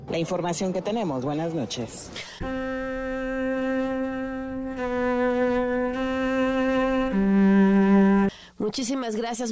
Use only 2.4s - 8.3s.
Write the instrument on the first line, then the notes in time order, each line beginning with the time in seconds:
cello
2.42 C4
4.77 B3
5.94 C4
7.11 G3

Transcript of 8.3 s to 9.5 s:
Muchísimas gracias.